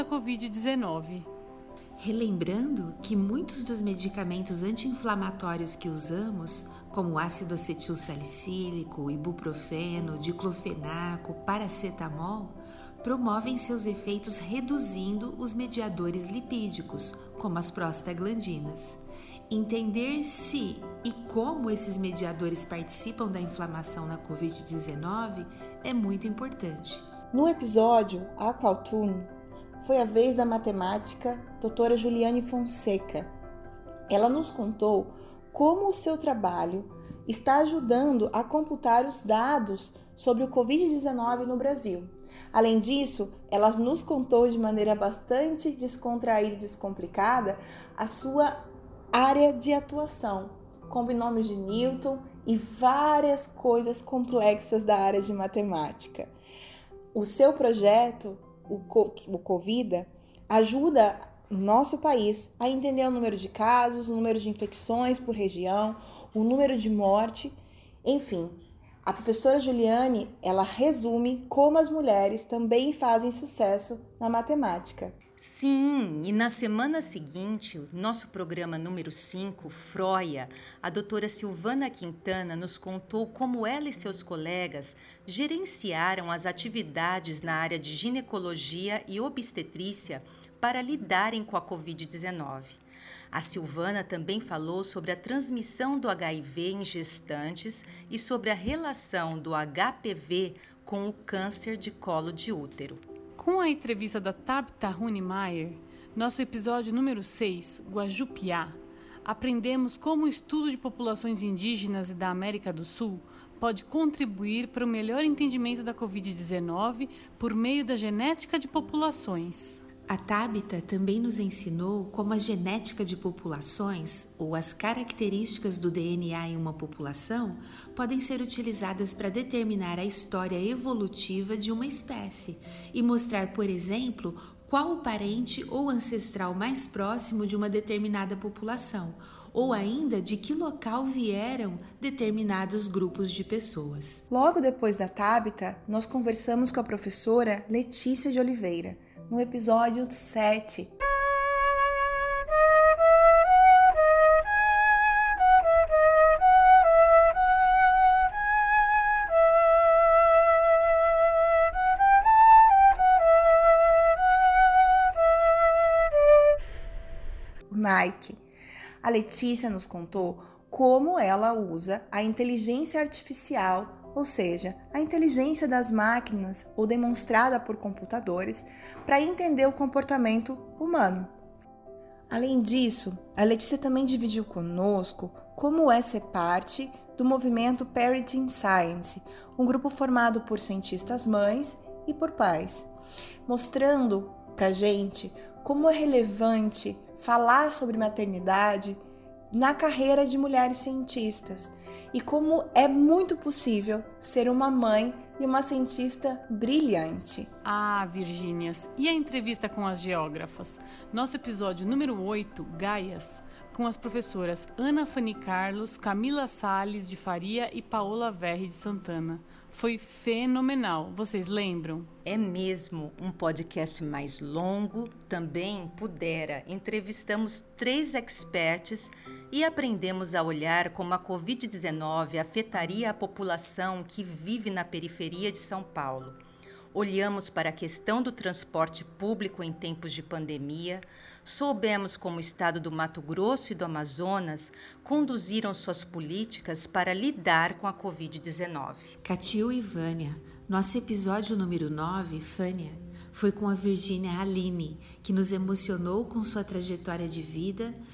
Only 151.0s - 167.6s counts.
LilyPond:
\new Staff \with { instrumentName = "flute" } { \time 4/4 \tempo 4 = 123 cis''2. dis''4 | e''4 fis''4 dis''4 gis''4~ | gis''4 fis''8 e''8 dis''4 fis''4 | e''4 fis''2 gis''4~ |
gis''4 e''2.~ | e''2 fis''8 g''8 a''4 | g''8 fis''8 e''2 fis''4~ | fis''4 e''2 d''4 | }